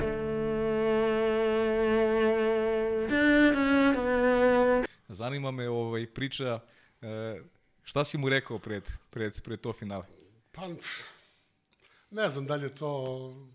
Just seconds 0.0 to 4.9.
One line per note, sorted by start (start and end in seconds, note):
0.00 3.09 A3
3.09 3.53 D4
3.53 3.94 C#4
3.94 4.82 B3